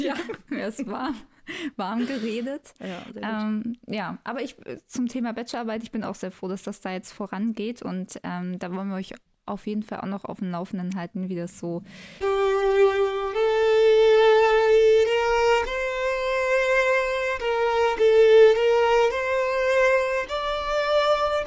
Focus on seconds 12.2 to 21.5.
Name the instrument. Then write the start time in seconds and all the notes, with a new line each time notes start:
violin
12.20 G4
13.33 A4
15.05 A#4
15.66 C5
17.39 A#4
17.98 A4
18.55 A#4
19.10 C5
20.28 D5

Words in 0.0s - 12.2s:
ja, es war warm geredet. ja. Ähm, ja, aber ich zum Thema Bachelorarbeit, ich bin auch sehr froh, dass das da jetzt vorangeht und ähm, da wollen wir euch auf jeden Fall auch noch auf dem Laufenden halten, wie das so